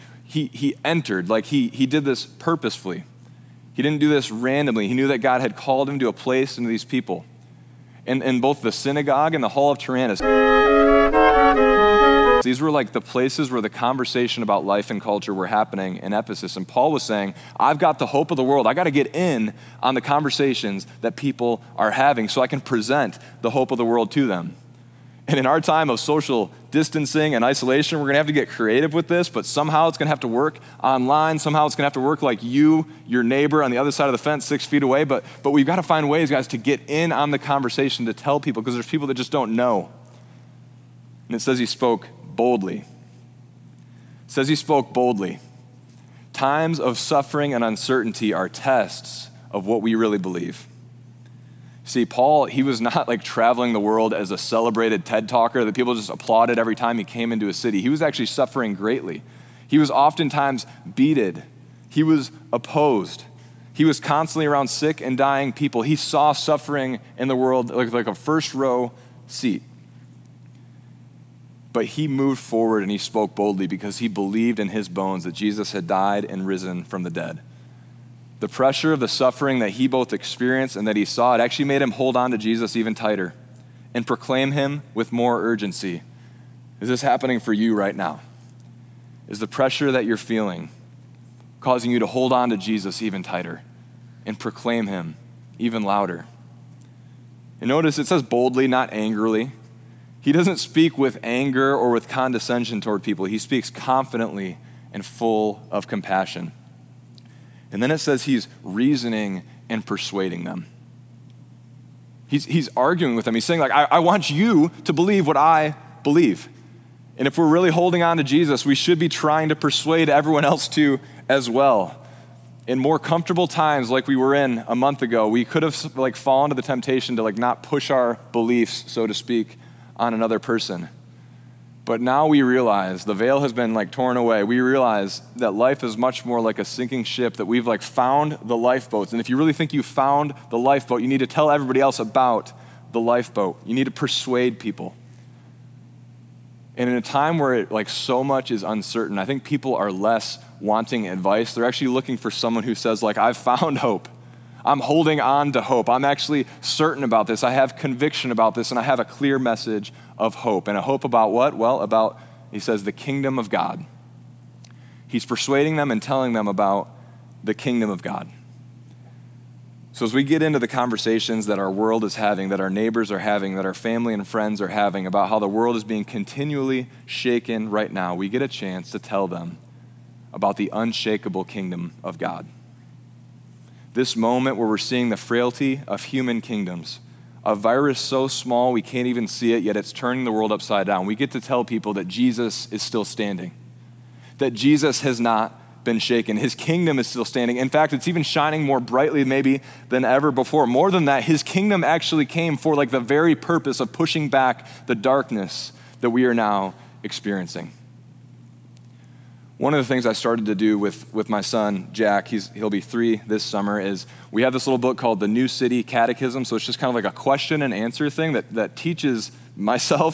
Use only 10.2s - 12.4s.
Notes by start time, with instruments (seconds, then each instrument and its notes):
10.20 bassoon C4, clarinet G#4, oboe D#5, flute G#5
10.62 bassoon C#4, flute E5
10.86 oboe C#5
11.11 bassoon D#4, clarinet A4, oboe C5, flute F#5
11.32 bassoon C#4, oboe C#5
11.53 bassoon C4, clarinet G#4, oboe D#5, flute G#5
11.76 bassoon G#3
11.99 bassoon C#4
12.23 bassoon B3